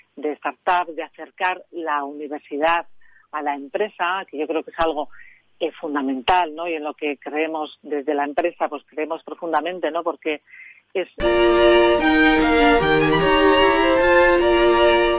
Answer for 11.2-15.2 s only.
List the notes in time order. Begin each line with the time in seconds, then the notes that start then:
11.20 A#3 F4 D5 A#5
11.98 D#4 A#4 G5
12.40 A#3 F5
12.58 D4
12.78 D#3 G4 G5
13.00 G#5
13.11 B5
13.19 D#4 C#5 A#5
13.61 E4
13.81 C5
13.96 F4 A5
14.39 A#3 D5 A#5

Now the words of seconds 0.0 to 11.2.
de startup, de acercar la universidad a la empresa, que yo creo que es algo eh, fundamental, ¿no? Y en lo que creemos desde la empresa, pues creemos profundamente, ¿no? Porque es,